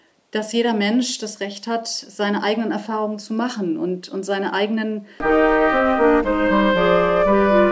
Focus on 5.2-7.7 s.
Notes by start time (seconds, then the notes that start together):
5.20 D#3 D#4 G4 D#5
5.70 C4
5.97 A#3 D4
6.22 G#3 D#4 C5
6.49 G3
6.73 F3 G#4 D5
7.24 G3 G4 B4
7.50 F4